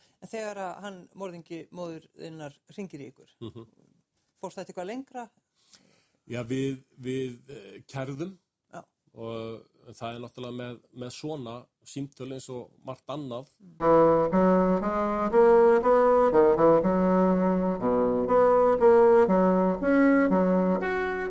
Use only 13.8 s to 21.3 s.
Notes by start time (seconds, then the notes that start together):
13.80 E3
14.31 F#3
14.80 G#3
15.31 A#3
15.82 B3
16.31 D#3
16.55 E3
16.82 F#3
17.78 B2
18.27 B3
18.79 A#3
19.27 F#3
19.81 C#4
20.29 F#3
20.80 F#4